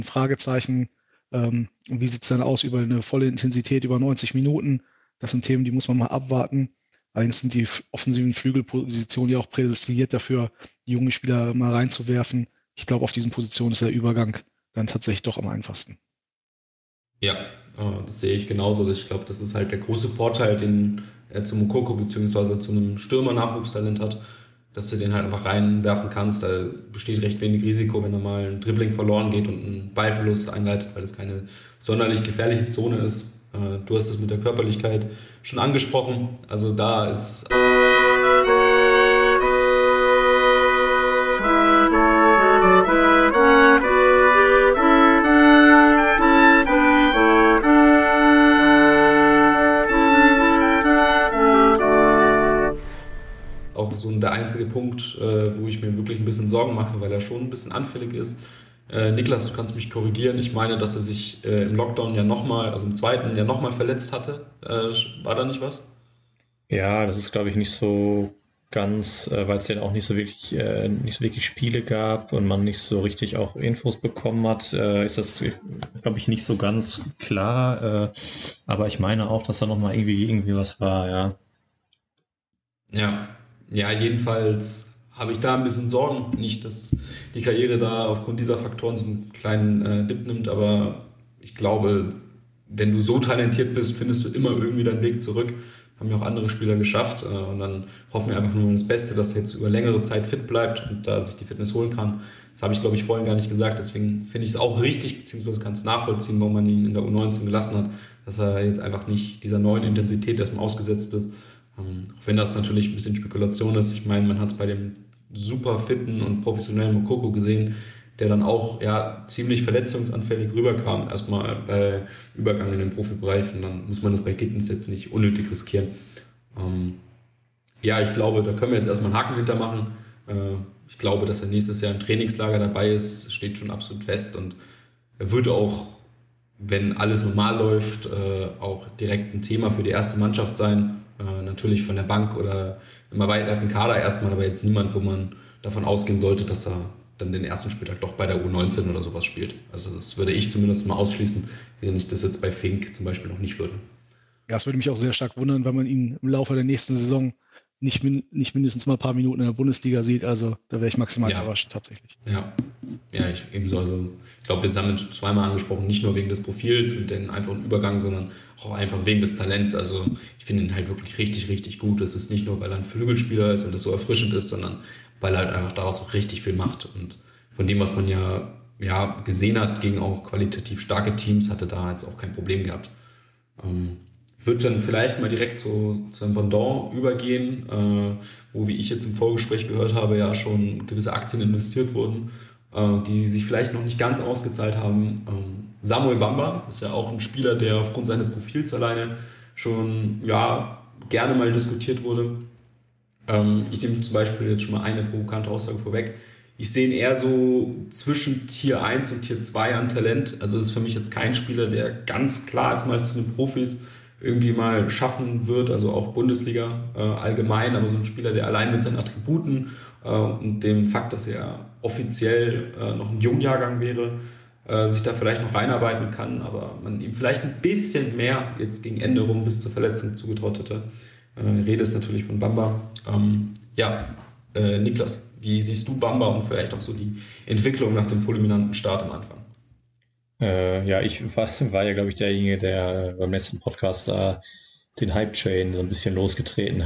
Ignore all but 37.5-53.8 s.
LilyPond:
<<
  \new Staff \with { instrumentName = "oboe" } { \time 4/4 \tempo 4 = 126 dis''4. e''8 fis''2 | dis''1~ | dis''16 e''4 cis''4. d''8 e''8.~ | e''16 fis''4 d''2 e''8.~ |
e''16 fis''4. g''8 a''4 g''8.~ | g''4~ g''16 fis''2~ fis''8.~ | fis''2 a''4. g''8 | fis''4 e''4 d''2 | }
  \new Staff \with { instrumentName = "trumpet" } { \time 4/4 b'2 cis''2 | b'1~ | b'4~ b'16 a'2 b'8.~ | b'16 cis''4 b'2 a'8.~ |
a'2.~ a'16 b'8.~ | b'16 cis''4 a'2~ a'8.~ | a'1~ | a'4. g'8 fis'2 | }
  \new Staff \with { instrumentName = "clarinet" } { \time 4/4 fis'1~ | fis'1~ | fis'16 e'2 fis'4 e'8.~ | e'16 cis'4 fis'4 g'4 e'8.~ |
e'16 d'2 e'4 d'8.~ | d'16 e'4 d'2~ d'8.~ | d'2 e'8 d'8 e'4 | d'4 cis'4 a2 | }
  \new Staff \with { instrumentName = "bassoon" } { \time 4/4 b,4 b4 ais2 | b1~ | b16 gis4 a4 gis8 fis8 gis8.~ | gis16 ais4 b2 cis'8.~ |
cis'16 d'2 cis'4 b8.~ | b16 a4 d'2 d8.~ | d4~ d16 d'8. cis'2 | d'4 a4 d2 | }
>>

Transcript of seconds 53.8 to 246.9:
auch so der einzige Punkt, äh, wo ich mir wirklich ein bisschen Sorgen mache, weil er schon ein bisschen anfällig ist. Äh, Niklas, du kannst mich korrigieren. Ich meine, dass er sich im Lockdown ja nochmal, also im zweiten ja nochmal verletzt hatte. War da nicht was? Ja, das ist, glaube ich, nicht so ganz, äh, weil es dann auch nicht so wirklich, äh, nicht so wirklich Spiele gab und man nicht so richtig auch Infos bekommen hat, äh, ist das, glaube ich, nicht so ganz klar. Äh, aber ich meine auch, dass da nochmal irgendwie, irgendwie was war, ja. Ja, ja, jedenfalls habe ich da ein bisschen Sorgen. Nicht, dass die Karriere da aufgrund dieser Faktoren so einen kleinen äh, Dip nimmt, aber ich glaube, wenn du so talentiert bist, findest du immer irgendwie deinen Weg zurück haben ja auch andere Spieler geschafft. Äh, und dann hoffen wir einfach nur das Beste, dass er jetzt über längere Zeit fit bleibt und da sich die Fitness holen kann. Das habe ich, glaube ich, vorhin gar nicht gesagt. Deswegen finde ich es auch richtig, beziehungsweise kann es nachvollziehen, warum man ihn in der U19 gelassen hat, dass er jetzt einfach nicht dieser neuen Intensität erstmal ausgesetzt ist. Ähm, auch wenn das natürlich ein bisschen Spekulation ist. Ich meine, man hat es bei dem super fitten und professionellen Mokoko gesehen, der dann auch ja ziemlich verletzungsanfällig rüberkam, erstmal bei Übergang in den Profibereich und dann muss man das bei Kittens jetzt nicht unnötig riskieren. Ähm, ja, ich glaube, da können wir jetzt erstmal einen Haken hintermachen. Äh, ich glaube, dass er nächstes Jahr im Trainingslager dabei ist, steht schon absolut fest und er würde auch, wenn alles normal läuft, äh, auch direkt ein Thema für die erste Mannschaft sein. Äh, natürlich von der Bank oder im erweiterten Kader erstmal, aber jetzt niemand, wo man davon ausgehen sollte, dass er dann den ersten Spieltag doch bei der U19 oder sowas spielt. Also das würde ich zumindest mal ausschließen, wenn ich das jetzt bei Fink zum Beispiel noch nicht würde. Ja, das würde mich auch sehr stark wundern, wenn man ihn im Laufe der nächsten Saison nicht, min nicht mindestens mal ein paar Minuten in der Bundesliga sieht. Also da wäre ich maximal ja. überrascht tatsächlich. Ja, ja, ich ebenso. Also ich glaube, wir haben zweimal angesprochen, nicht nur wegen des Profils und den einfachen Übergang, sondern auch einfach wegen des Talents. Also ich finde ihn halt wirklich richtig, richtig gut. Es ist nicht nur, weil er ein Flügelspieler ist und das so erfrischend ist, sondern weil er halt einfach daraus auch richtig viel macht. Und von dem, was man ja, ja gesehen hat gegen auch qualitativ starke Teams, hatte da jetzt auch kein Problem gehabt. Ähm, würde dann vielleicht mal direkt zu, zu einem Pendant übergehen, äh, wo, wie ich jetzt im Vorgespräch gehört habe, ja schon gewisse Aktien investiert wurden, die sich vielleicht noch nicht ganz ausgezahlt haben. Ähm, Samuel Bamba ist ja auch ein Spieler, der aufgrund seines Profils alleine schon ja, gerne mal diskutiert wurde. Ähm, ich nehme zum Beispiel jetzt schon mal eine provokante Aussage vorweg. Ich sehe ihn eher so zwischen Tier 1 und Tier 2 an Talent. Also ist für mich jetzt kein Spieler, der ganz klar ist mal zu den Profis irgendwie mal schaffen wird, also auch Bundesliga äh, allgemein, aber so ein Spieler, der allein mit seinen Attributen äh, und dem Fakt, dass er offiziell äh, noch ein Jungjahrgang wäre, äh, sich da vielleicht noch reinarbeiten kann, aber man ihm vielleicht ein bisschen mehr jetzt gegen Ende rum bis zur Verletzung zugetraut hätte. Äh, Rede ist natürlich von Bamba. Ähm, ja, äh, Niklas, wie siehst du Bamba und vielleicht auch so die Entwicklung nach dem fulminanten Start am Anfang? Äh, ja, ich war, war ja, glaube ich, derjenige, der beim letzten Podcast da den Hype-Train so ein bisschen losgetreten